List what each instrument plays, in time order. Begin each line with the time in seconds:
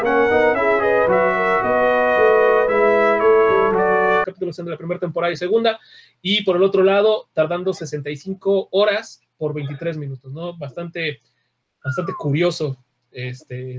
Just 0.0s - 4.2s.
0.00 tuba A#3, trombone C#4, horn A#4, trumpet F#5
0.30 tuba B3, trombone D#4
0.52 tuba C#4, trombone E4, horn G#4, trumpet E5
0.79 trombone G#4, horn B4, trumpet D#5
1.06 tuba F#3, trombone F#4, trumpet E5
1.36 horn A#4
1.62 tuba B3, horn B4, trumpet D#5
2.16 tuba A3
2.67 tuba G#3, trombone E4, trumpet E5
3.19 tuba A3, horn A4, trumpet C#5
3.49 tuba G3
3.70 tuba F#3, trombone F#4
3.77 trumpet D5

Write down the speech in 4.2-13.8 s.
capítulos son de la primera temporada y segunda, y por el otro lado, tardando 65 horas por 23 minutos, ¿no? Bastante, bastante curioso este